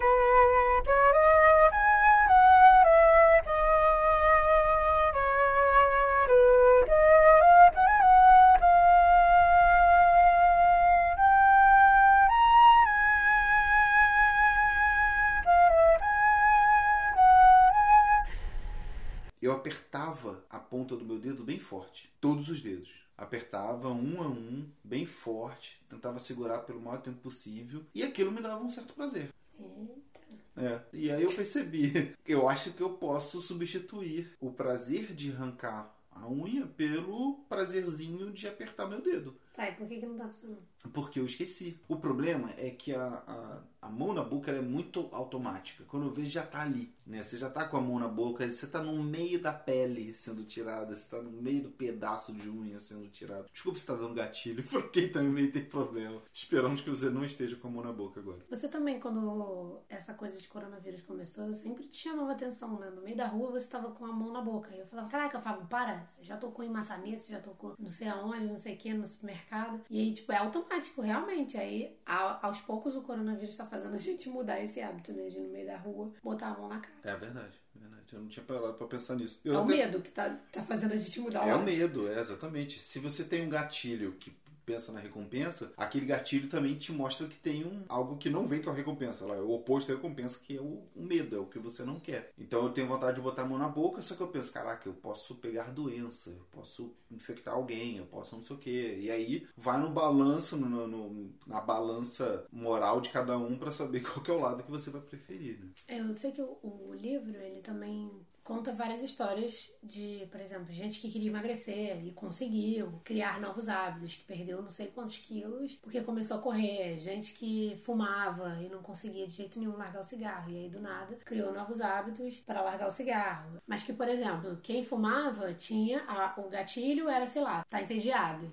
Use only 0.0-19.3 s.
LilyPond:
\new Staff \with { instrumentName = "flute" } { \time 4/4 \tempo 4 = 105 b'4. cis''8 dis''4 gis''4 | fis''4 e''4 dis''2~ | dis''4 cis''2 b'4 | dis''4 f''8 fis''16 gis''16 fis''4 f''4~ |
f''2.~ f''8 g''8~ | g''4. ais''4 gis''4.~ | gis''2. f''8 e''8 | gis''2 fis''4 gis''4 | }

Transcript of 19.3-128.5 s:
eu apertava a ponta do meu dedo bem forte. Todos os dedos apertava um a um, bem forte, tentava segurar pelo maior tempo possível, e aquilo me dava um certo prazer. Eita. É. E aí eu percebi, eu acho que eu posso substituir o prazer de arrancar a unha pelo prazerzinho de apertar meu dedo. Tá, e por que, que não tá funcionando? Porque eu esqueci. O problema é que a, a a mão na boca é muito automática. Quando eu vejo, já tá ali, né? Você já tá com a mão na boca, você tá no meio da pele sendo tirada, você tá no meio do pedaço de unha sendo tirado. Desculpa se tá dando gatilho, porque também tem problema. Esperamos que você não esteja com a mão na boca agora. Você também, quando essa coisa de coronavírus começou, sempre te chamava atenção, né? No meio da rua você tava com a mão na boca. E eu falava, caraca, Fábio, para, você já tocou em maçaneta, você já tocou não sei aonde, não sei o que, no supermercado. E aí, tipo, é automático, realmente. Aí, aos poucos, o coronavírus tá fazendo a gente mudar esse hábito, né? De no meio da rua botar a mão na cara. É verdade, é verdade. Eu não tinha parado pra pensar nisso. Eu é o medo que tá, tá fazendo a gente mudar o É o hábito. medo, é exatamente. Se você tem um gatilho que pensa na recompensa, aquele gatilho também te mostra que tem um, algo que não vem com a recompensa. Lá, é o oposto da recompensa, que é o, o medo, é o que você não quer. Então eu tenho vontade de botar a mão na boca, só que eu penso, caraca, eu posso pegar doença, eu posso infectar alguém, eu posso não sei o quê. E aí vai no balanço, no, no- na balança moral de cada um pra saber qual é o lado que você vai preferir. Né? Eu sei que o, o livro, ele também conta várias histórias de, por exemplo, gente que queria emagrecer e conseguiu criar novos hábitos, que perdeu não sei quantos quilos porque começou a correr, gente que fumava e não conseguia de jeito nenhum largar o cigarro, e aí do nada criou novos hábitos para largar o cigarro. Mas que, por exemplo, quem fumava tinha a- o gatilho era, sei lá, tá entediado.